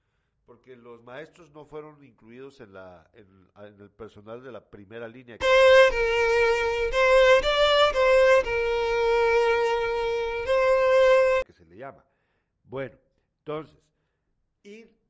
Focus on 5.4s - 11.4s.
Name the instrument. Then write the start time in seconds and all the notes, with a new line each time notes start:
violin
5.41 C5
5.90 A#4
6.91 C5
7.42 D5
7.93 C5
8.44 A#4
10.45 C5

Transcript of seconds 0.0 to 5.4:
Porque los maestros no fueron incluidos en, la, en, el personal de la primera línea